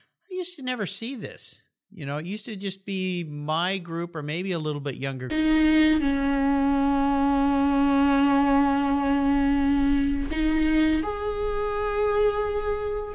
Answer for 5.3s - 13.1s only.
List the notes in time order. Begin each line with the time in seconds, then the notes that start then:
5.30 D#4
6.00 C#4
10.30 D#4
11.02 G#4